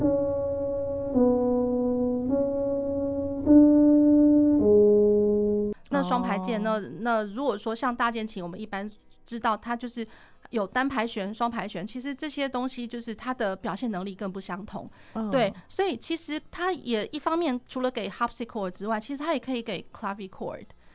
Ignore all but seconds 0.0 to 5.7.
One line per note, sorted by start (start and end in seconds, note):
0.00 1.13 C#4
1.13 2.28 B3
2.28 3.44 C#4
3.46 4.59 D4
4.59 5.73 G#3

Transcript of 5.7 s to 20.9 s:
那双排键，那那如果说像大键琴，我们一般知道它就是。有单排旋、双排旋，其实这些东西就是它的表现能力更不相同。Oh. 对，所以其实它也一方面除了给 harpsichord 之外，其实它也可以给 clavichord。